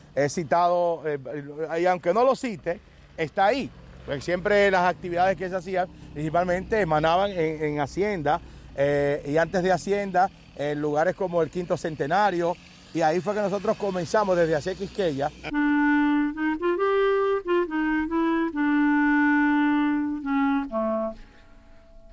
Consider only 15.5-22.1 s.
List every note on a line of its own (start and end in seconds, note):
15.50 16.33 D4
16.33 16.55 D#4
16.59 16.76 F4
16.76 17.41 G4
17.44 17.66 F4
17.67 18.07 D#4
18.07 18.50 E4
18.52 20.21 D4
20.21 20.64 C#4
20.69 21.13 A3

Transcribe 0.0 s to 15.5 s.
he citado, eh, y aunque no lo cite, está ahí. Pues siempre las actividades que se hacían principalmente emanaban en, Hacienda eh, y antes de Hacienda en lugares como el Quinto Centenario, y ahí fue que nosotros comenzamos desde hacer Quisqueya